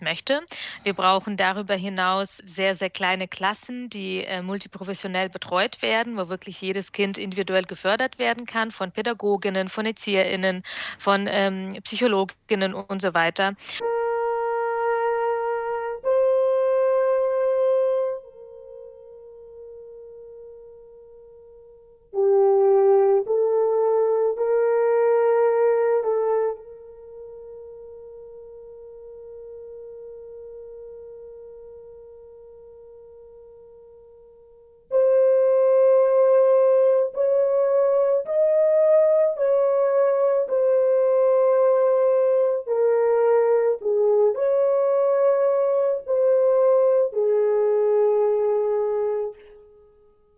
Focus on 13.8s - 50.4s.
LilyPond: \new Staff \with { instrumentName = "horn" } { \time 4/4 \tempo 4 = 54 ais'2 c''2 | ais'2.~ ais'8 g'8~ | g'8 a'4 ais'4. a'8 ais'8~ | ais'1~ |
ais'2. c''4~ | c''4 cis''4 dis''4 cis''4 | c''2 ais'4 gis'8 cis''8~ | cis''4 c''4 gis'2 | }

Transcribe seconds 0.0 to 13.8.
möchte. Wir brauchen darüber hinaus sehr, sehr kleine Klassen, die äh, multiprofessionell betreut werden, wo wirklich jedes Kind individuell gefördert werden kann von Pädagoginnen, von ErzieherInnen, von ähm, Psychologinnen und so weiter.